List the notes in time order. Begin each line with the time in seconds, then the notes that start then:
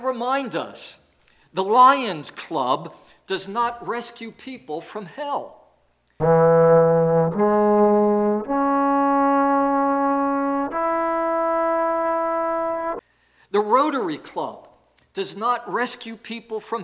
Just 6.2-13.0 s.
6.20 E3
7.34 G#3
8.44 C#4
10.71 E4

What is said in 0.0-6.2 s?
remind us the Lions Club does not rescue people from hell.